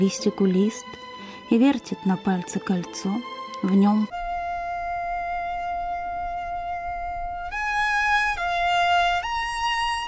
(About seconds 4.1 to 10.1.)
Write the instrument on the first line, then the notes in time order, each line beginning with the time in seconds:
violin
4.10 F5
7.51 G#5
8.37 F5
9.22 A#5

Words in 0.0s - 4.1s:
листику лист И вертит на пальце кольцо. В нем